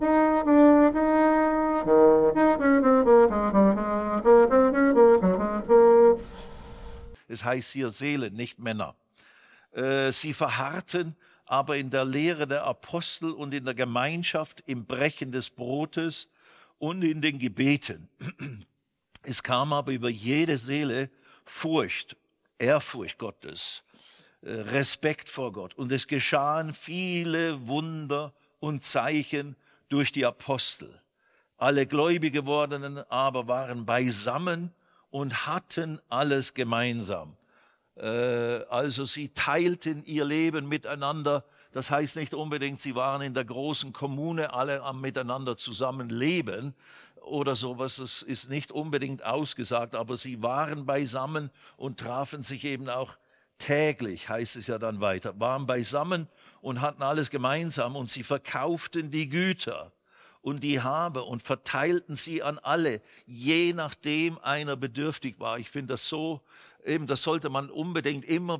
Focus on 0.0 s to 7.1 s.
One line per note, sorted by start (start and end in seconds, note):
0.00 0.45 D#4
0.45 0.92 D4
0.92 1.84 D#4
1.84 2.32 D#3
2.34 2.58 D#4
2.58 2.81 C#4
2.81 3.04 C4
3.04 3.28 A#3
3.29 3.52 G#3
3.52 3.74 G3
3.74 4.22 G#3
4.23 4.47 A#3
4.49 4.71 C4
4.71 4.94 C#4
4.94 5.18 A#3
5.21 5.37 F#3
5.37 5.60 G#3
5.67 6.15 A#3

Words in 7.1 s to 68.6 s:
es heißt hier Seelen, nicht Männer. Äh, sie verharrten aber in der Lehre der Apostel und in der Gemeinschaft, im Brechen des Brotes und in den Gebeten. Es kam aber über jede Seele Furcht, Ehrfurcht Gottes, äh, Respekt vor Gott. Und es geschahen viele Wunder und Zeichen durch die Apostel. Alle gläubig gewordenen aber waren beisammen und hatten alles gemeinsam. Äh, also sie teilten ihr Leben miteinander. Das heißt nicht unbedingt, sie waren in der großen Kommune alle am miteinander zusammenleben oder sowas. Das ist nicht unbedingt ausgesagt, aber sie waren beisammen und trafen sich eben auch täglich, heißt es ja dann weiter, waren beisammen und hatten alles gemeinsam und sie verkauften die Güter und die Habe und verteilten sie an alle, je nachdem einer bedürftig war. Ich finde das so, eben, das sollte man unbedingt immer